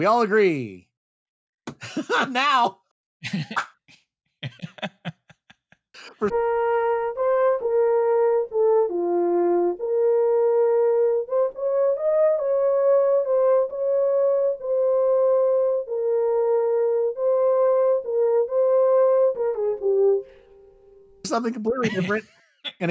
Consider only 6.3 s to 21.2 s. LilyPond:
\new Staff \with { instrumentName = "horn" } { \time 4/4 \tempo 4 = 138 ais'2 c''4 ais'4~ | ais'4 a'4 f'2 | ais'2.~ ais'8 c''8 | cis''4 dis''4 cis''2 |
c''4 cis''2 c''4~ | c''2 ais'2~ | ais'4 c''2 ais'4 | c''2 ais'8 gis'8 g'4 | }